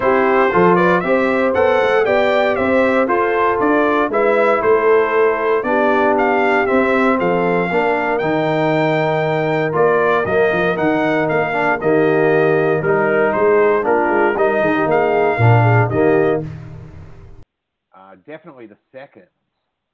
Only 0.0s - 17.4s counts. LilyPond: <<
  \new Staff \with { instrumentName = "trumpet" } { \time 4/4 \tempo 4 = 117 c''4. d''8 e''4 fis''4 | g''4 e''4 c''4 d''4 | e''4 c''2 d''4 | f''4 e''4 f''2 |
g''2. d''4 | dis''4 fis''4 f''4 dis''4~ | dis''4 ais'4 c''4 ais'4 | dis''4 f''2 dis''4 | }
  \new Staff \with { instrumentName = "horn" } { \time 4/4 g'4 a'8 b'8 c''2 | d''4 c''4 a'2 | b'4 a'2 g'4~ | g'2 a'4 ais'4~ |
ais'1~ | ais'2~ ais'8. gis'16 g'4~ | g'4 ais'4 gis'4 f'4 | ais'8 gis'16 g'16 gis'4 ais'8 gis'8 g'4 | }
  \new Staff \with { instrumentName = "trombone" } { \time 4/4 e'4 f'4 g'4 a'4 | g'2 f'2 | e'2. d'4~ | d'4 c'2 d'4 |
dis'2. f'4 | ais4 dis'4. d'8 ais4~ | ais4 dis'2 d'4 | dis'2 d'4 ais4 | }
  \new Staff \with { instrumentName = "tuba" } { \time 4/4 c'4 f4 c'4 b8 a8 | b4 c'4 f'4 d'4 | gis4 a2 b4~ | b4 c'4 f4 ais4 |
dis2. ais4 | fis8 f8 dis4 ais4 dis4~ | dis4 g4 gis4 ais8 gis8 | g8 dis8 ais4 ais,4 dis4 | }
>>